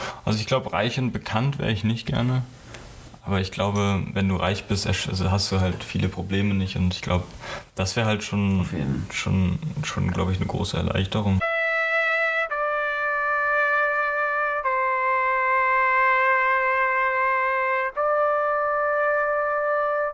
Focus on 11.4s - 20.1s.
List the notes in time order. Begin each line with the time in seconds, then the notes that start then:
11.40 E5
12.50 D5
14.64 C5
17.96 D5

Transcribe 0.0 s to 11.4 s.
Also ich glaube, reich und bekannt wäre ich nicht gerne. Aber ich glaube, wenn du reich bist, also hast du halt viele Probleme nicht. Und ich glaube, das wäre halt schon, schon, schon glaube ich, eine große Erleichterung.